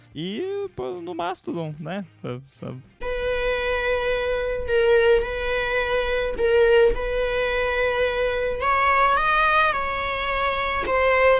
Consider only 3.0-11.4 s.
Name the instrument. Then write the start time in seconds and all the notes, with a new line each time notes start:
viola
3.01 B4
4.67 A#4
5.22 B4
6.38 A#4
6.94 B4
8.60 C#5
9.16 D#5
9.72 C#5
10.86 C5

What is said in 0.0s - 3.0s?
E no Mastodon, né?